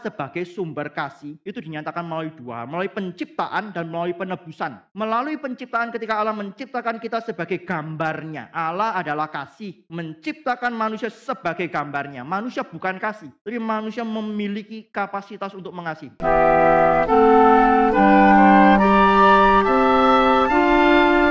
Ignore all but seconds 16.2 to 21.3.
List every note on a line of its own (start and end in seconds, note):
16.20 17.06 E3
16.20 17.06 B3
16.20 17.06 G4
16.20 17.06 E5
17.06 17.95 A3
17.06 17.92 C4
17.06 17.91 A4
17.06 17.92 F#5
17.91 19.65 G3
17.91 18.78 D4
17.91 18.34 B4
17.91 18.77 G5
18.36 18.79 C5
18.77 20.50 G4
18.77 19.64 D5
18.77 19.63 A#5
19.63 20.49 C4
19.63 20.48 E5
19.63 21.31 A5
20.48 21.31 D4
20.48 21.31 F4
20.48 21.31 F5